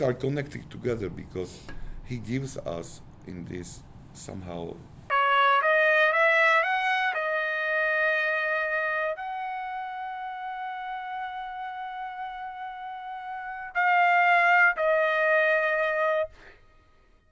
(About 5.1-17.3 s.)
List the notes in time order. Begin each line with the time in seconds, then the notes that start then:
5.10 C#5
5.61 D#5
6.12 E5
6.63 F#5
7.14 D#5
9.16 F#5
13.74 F5
14.76 D#5